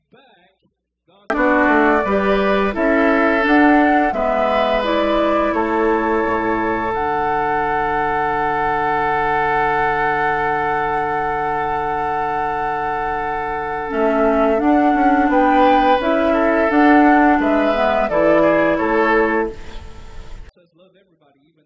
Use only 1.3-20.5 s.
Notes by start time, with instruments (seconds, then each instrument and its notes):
1.30 bassoon B3, clarinet D4, oboe F#4, flute D5
1.67 bassoon A3
2.04 bassoon G3, clarinet G4, oboe B4
2.72 bassoon C#4, clarinet E4, oboe A4, flute E5
3.40 clarinet D4
3.46 bassoon D4, flute F#5
4.12 bassoon G#3, clarinet B3, oboe B4, flute E5
4.83 clarinet E4, flute D5
5.53 bassoon A3, oboe A4, flute C#5
6.26 bassoon A2
6.92 bassoon D3, clarinet D4, flute F#5
13.88 bassoon A3, clarinet C#4, flute E5
14.57 clarinet D4, bassoon D4, flute F#5
14.94 bassoon C#4
15.28 bassoon B3, oboe B4, flute G5
15.99 bassoon C#4, clarinet E4, flute E5
16.32 oboe A4
16.69 clarinet D4, bassoon D4, flute F#5
17.39 bassoon G#3, oboe B4, flute E5
17.74 clarinet B3
18.08 bassoon E3, clarinet E4, oboe A4, flute D5
18.41 oboe G#4
18.77 bassoon A3, oboe A4, flute C#5